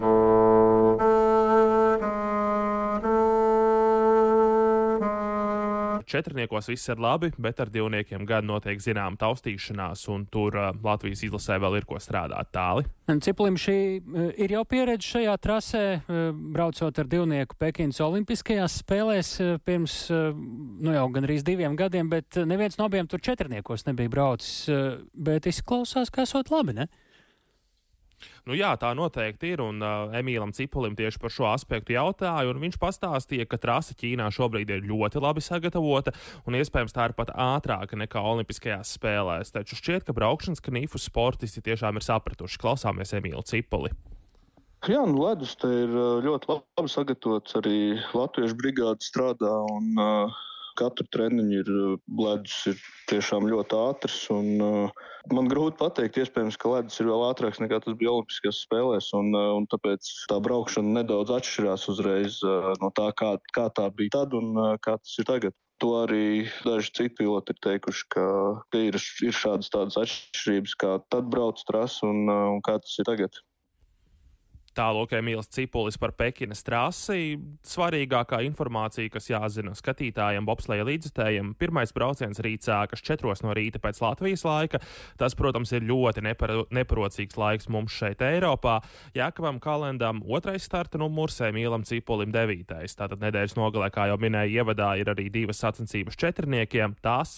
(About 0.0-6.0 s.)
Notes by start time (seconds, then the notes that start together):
0.00 A2
0.98 A3
2.00 G#3
3.02 A3
5.00 G#3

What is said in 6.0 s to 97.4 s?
ka četrniekos viss ir labi, bet ar divniekiem gan notiek zinām taustīšanās, un tur uh, Latvijas izlasē vēl ir ko strādāt tāli. Cipulim šī uh, ir jau pieredze šajā trasē, eh, braucot ar divnieku Pekinas Olimpiskajās spēlēs eh, pirms nu jau gandrīz diviem gadiem, bet neviens no abiem tur četrniekos nebija braucis. Bet izklausās, ka esot labi, ne? Nu, jā, tā noteikti ir. Un uh, Emīlam Cipulim tieši par šo aspektu jautāju, viņš pastāstīja, ka trase Ķīnā šobrīd ir ļoti labi sagatavota, un iespējams tā ir pat ātrāka nekā Olimpiskajās spēlēs. Taču šķiet, ka braukšanas knīfu sportisti tiešām ir sapratuši. Klausāmies Emīlu Cipuli. Jā, nu, ledus te ir ļoti labi sagatavots. Arī Latviešu brigāde strādā un uh, katru treniņu ir ledus ir tiešām ļoti ātrs. Un, uh, man grūti pateikt, iespējams, ka ledus ir vēl ātrāks nekā tas bija Olimpiskajās spēlēs. Un, uh, un tāpēc tā braukšana nedaudz atšķirās uzreiz uh, no tā, kā, kā tā bija tad un uh, kā tas ir tagad. To arī daži citi piloti ir teikuši, ka ir, ir šādas atšķirības, kā tad brauc trasa un, un kā tas ir tagad. Tālāk, Emīls Cipulis par Pekinas trasi. Svarīgākā informācija, kas jāzina skatītājiem, bobsleja līdzstājiem, pirmais brauciens rīt sākas 4 no rīta pēc Latvijas laika. Tas, protams, ir ļoti nepar neparocīgs laiks mums šeit, Eiropā. Jākavam kalendam otrais starta numurs, Emīlam Cipulim devītais. Tātad nedēļas nogalē, kā jau minēju, ievadā ir arī divas sacensības četrniekiem. Tās